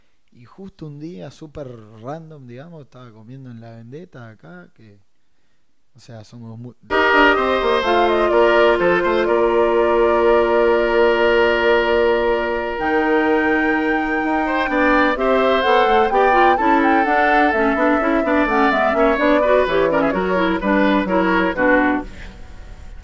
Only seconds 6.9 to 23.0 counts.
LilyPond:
<<
  \new Staff \with { instrumentName = "flute" } { \time 4/4 \tempo 4 = 127 dis''2 f''8 dis''8 d''4 | c''4 d''2.~ | d''1~ | d''8 g''2.~ g''8~ |
g''4. e''4 fis''4 g''8~ | g''8 a''8 g''8 fis''4 e''4.~ | e''8 fis''8 e''4 d''4 cis''8 d''16 e''16 | cis''4 b'4 cis''4 b'4 | }
  \new Staff \with { instrumentName = "oboe" } { \time 4/4 ais'4 c''2 ais'4 | a'8 c''8 ais'2.~ | ais'1~ | ais'1 |
c''8 d''4 c''2 d''8~ | d''8 a'2.~ a'8 | d''4. cis''4 b'4 ais'16 gis'16 | ais'4 b'4 ais'4 fis'4 | }
  \new Staff \with { instrumentName = "clarinet" } { \time 4/4 g'2 f'2~ | f'1~ | f'1~ | f'8 dis'2.~ dis'8~ |
dis'8 d'4 g'4 a'4 g'8 | f'8 e'4 d'4 cis'8 d'8 e'8 | d'8 cis'8 b8 cis'8 d'8 fis'8 g'8 cis'8 | fis'8 e'8 d'4 e'4 d'4 | }
  \new Staff \with { instrumentName = "bassoon" } { \time 4/4 dis'8 d'8 c'8 ais8 a4 ais4 | f8 a8 ais2.~ | ais1~ | ais8 dis2. dis'8~ |
dis'8 b4 c'4 b8 a8 b8~ | b8 cis'4 d'4 a8 b8 cis'8 | b8 a8 gis8 ais8 b4 e4 | fis4 g4 fis4 b,4 | }
>>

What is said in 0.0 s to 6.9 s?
Y justo un día súper random, digamos, estaba comiendo en la vendetta acá, que o sea, somos mu-